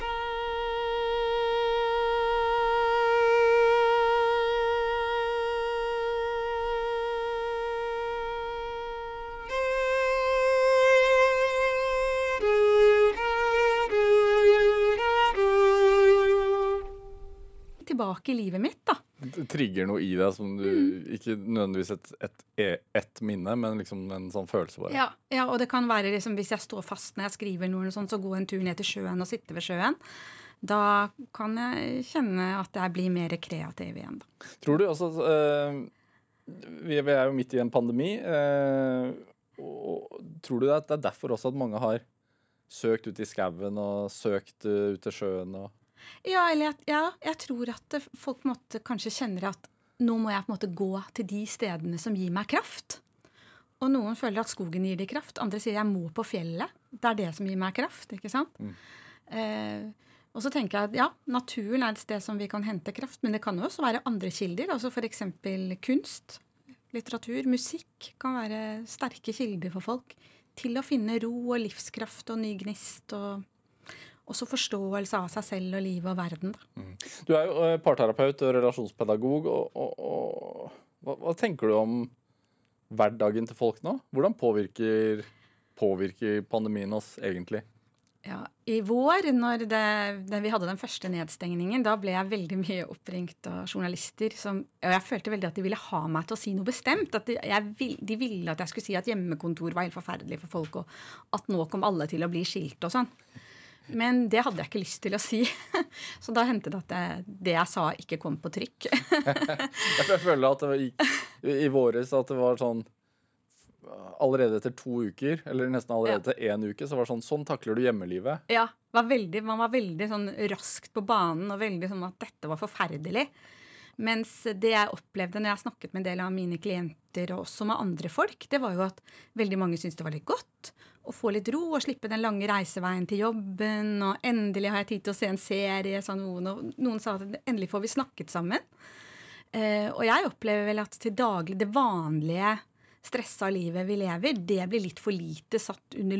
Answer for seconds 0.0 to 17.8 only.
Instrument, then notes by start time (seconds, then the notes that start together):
violin
0.00 A#4
9.49 C5
12.40 G#4
13.16 A#4
13.89 G#4
14.97 A#4
15.34 G4